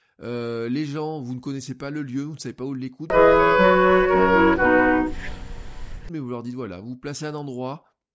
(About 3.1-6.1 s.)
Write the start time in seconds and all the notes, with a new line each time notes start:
3.10 E3 G#4 B4 D#5
3.37 C#5
3.57 F#3 F#4
4.09 F#2 A#4
4.32 E4
4.56 B2 D#4 F#4 B4